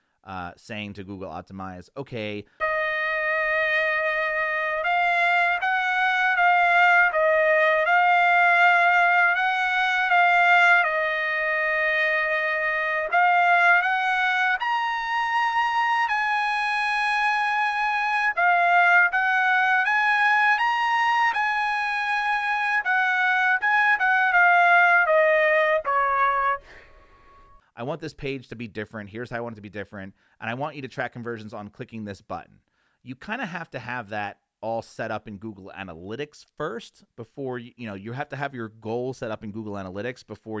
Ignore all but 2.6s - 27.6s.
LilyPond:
\new Staff \with { instrumentName = "trumpet" } { \time 4/4 \tempo 4 = 80 dis''2. f''4 | fis''4 f''4 dis''4 f''4~ | f''4 fis''4 f''4 dis''4~ | dis''2 f''4 fis''4 |
ais''2 gis''2~ | gis''4 f''4 fis''4 gis''4 | ais''4 gis''2 fis''4 | gis''8 fis''8 f''4 dis''4 cis''4 | }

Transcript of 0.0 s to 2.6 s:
uh, saying to Google Optimize, okay,